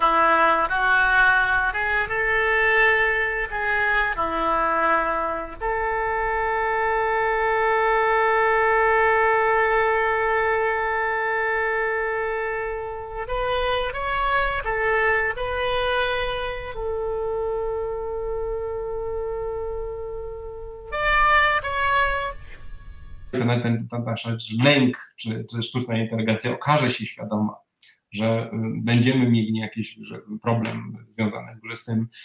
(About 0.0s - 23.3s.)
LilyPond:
\new Staff \with { instrumentName = "oboe" } { \time 4/4 \tempo 4 = 86 e'4 fis'4. gis'8 a'4~ | a'4 gis'4 e'2 | a'1~ | a'1~ |
a'2. b'4 | cis''4 a'4 b'2 | a'1~ | a'2 d''4 cis''4 | }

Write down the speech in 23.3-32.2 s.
I ten, ten, ten nasz lęk, czy, czy sztuczna inteligencja okaże się świadoma, że y, będziemy mieli jakiś problem związany z tym